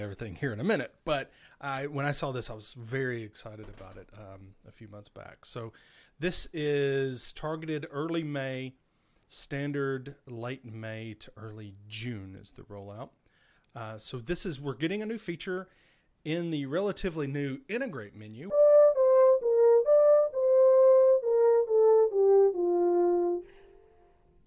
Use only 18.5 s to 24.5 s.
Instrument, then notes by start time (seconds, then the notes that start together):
horn
18.50 D5
18.95 C5
19.42 A#4
19.85 D5
20.33 C5
21.22 A#4
21.66 A4
22.11 G4
22.53 F4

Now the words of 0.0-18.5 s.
everything here in a minute. But I, when I saw this, I was very excited about it um, a few months back. So this is targeted early May, standard late May to early June is the rollout. Uh, so this is we're getting a new feature in the relatively new integrate menu,